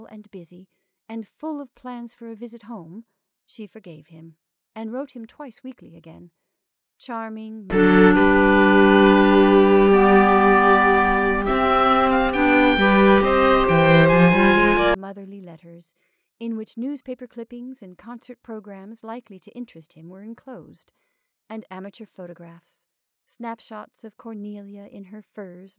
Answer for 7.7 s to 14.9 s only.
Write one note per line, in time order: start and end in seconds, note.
7.70 8.15 F#3
7.70 9.90 D4
7.70 8.14 A4
8.14 11.47 G3
8.14 12.78 G4
8.14 9.91 B4
9.90 11.45 B3
9.90 11.45 D5
11.45 12.33 C4
11.45 12.34 C4
11.45 12.09 E5
12.09 12.31 F5
12.32 12.76 B3
12.32 12.77 D4
12.32 13.20 G5
12.76 13.20 G3
12.76 14.32 G4
12.76 13.23 B4
13.21 13.65 C4
13.21 14.77 C5
13.21 13.67 D#5
13.68 14.12 E3
13.68 14.08 G5
14.08 14.32 F3
14.08 14.94 G#5
14.32 14.54 G3
14.32 14.94 F4
14.54 14.76 G#3
14.76 14.94 A#3
14.76 14.94 D5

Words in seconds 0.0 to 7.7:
and busy, and full of plans for a visit home, she forgave him, and wrote him twice weekly again. Charming,